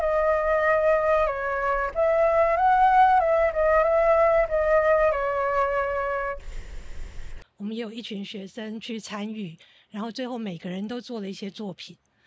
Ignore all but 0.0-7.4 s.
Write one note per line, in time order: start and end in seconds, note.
0.00 1.26 D#5
1.26 1.90 C#5
1.94 2.56 E5
2.56 3.19 F#5
3.19 3.51 E5
3.53 3.83 D#5
3.83 4.47 E5
4.48 5.11 D#5
5.11 6.39 C#5